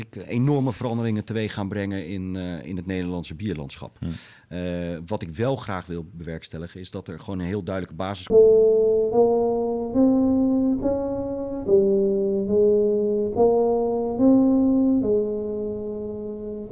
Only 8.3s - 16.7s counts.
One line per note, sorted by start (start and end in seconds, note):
8.30 9.11 A3
9.11 9.94 A#3
9.94 10.78 C4
10.81 11.66 C#4
11.66 12.47 G3
12.47 13.32 G#3
13.36 14.18 A#3
14.18 15.01 C4
15.01 16.70 G#3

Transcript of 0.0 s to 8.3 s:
ik enorme veranderingen teweeg ga brengen in, uh, in het Nederlandse bierlandschap. Hmm. wat ik wel graag wil bewerkstelligen is dat er gewoon een heel duidelijke basis